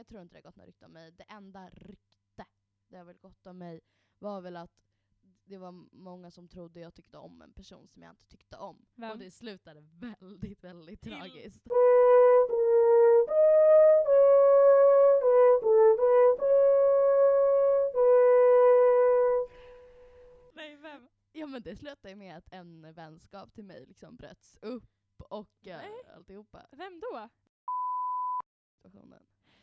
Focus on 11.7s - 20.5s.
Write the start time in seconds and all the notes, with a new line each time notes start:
11.70 B4
12.49 A#4
13.27 D#5
14.05 C#5
15.21 B4
15.62 A4
15.98 B4
16.38 C#5
17.93 B4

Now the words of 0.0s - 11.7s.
Jag tror inte det har gått något rykte om mig. Det enda rykte det har väl gått om mig var väl att det var många som trodde jag tyckte om en person som jag inte tyckte om. Vem? Och det slutade väldigt, väldigt Till- tragiskt.